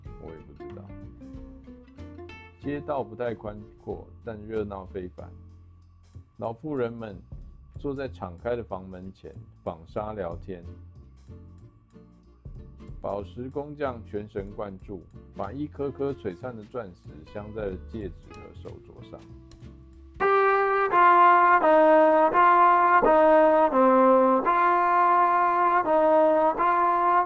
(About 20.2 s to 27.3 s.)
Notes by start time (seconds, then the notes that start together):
20.20 G4
20.91 F4
21.61 D#4
22.32 F4
23.05 D#4
23.71 C4
24.45 F4
25.84 D#4
26.58 F4